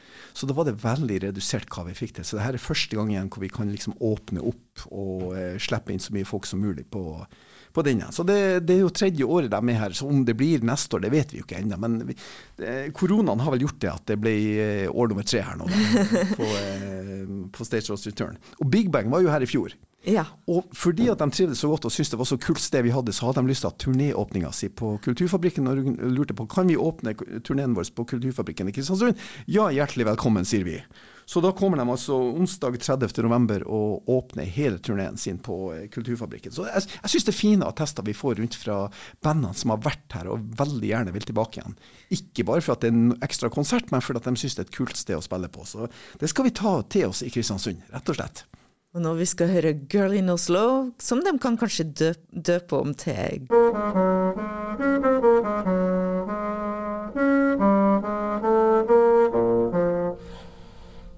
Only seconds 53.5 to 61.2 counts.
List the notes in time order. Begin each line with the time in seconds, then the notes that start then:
53.50 A#3
53.71 G#3
53.93 F#3
54.35 G#3
54.78 C#4
55.02 C4
55.20 A#3
55.42 G#3
55.64 F#3
56.25 G#3
57.14 C#4
57.58 G3
58.01 G#3
58.41 A3
58.87 A#3
59.31 A#2
59.71 F3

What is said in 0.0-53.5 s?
Så da var det veldig redusert hva vi fikk til. Så det her er første gang igjen hvor vi kan liksom åpne opp og eh, slippe inn så mye folk som mulig på, på den igjen. Så det, det, er jo tredje året de er her. Så om det blir neste år, det vet vi jo ikke ennå. Men vi, eh, koronaen har vel gjort det at det ble eh, år nummer tre her nå, da, på, eh, på Return. Og Big Bang var jo her i fjor. Ja. Og fordi at de trivdes så godt og syntes det var så kult sted vi hadde, så hadde de lyst til å ha turnéåpninga si på Kulturfabrikken. Og lurte på kan vi åpne turneen vår på Kulturfabrikken i Kristiansund. Ja, hjertelig velkommen, sier vi. Så da kommer de altså onsdag 30. november og åpner hele turneen sin på eh, Kulturfabrikken. Så jeg, jeg syns det er fine attester vi får rundt fra bandene som har vært her og veldig gjerne vil tilbake igjen. Ikke bare for at det er en ekstra konsert, men fordi de syns det er et kult sted å spille på. Så det skal vi ta til oss i Kristiansund, rett og slett. Og når vi skal høre Girl in Oslo, som de kan kanskje døpe om til